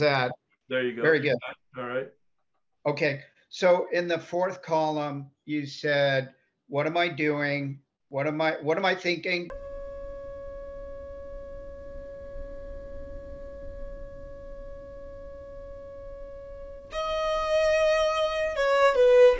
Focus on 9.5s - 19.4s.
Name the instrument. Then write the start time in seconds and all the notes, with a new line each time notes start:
violin
9.50 C#5
16.92 D#5
18.56 C#5
18.95 B4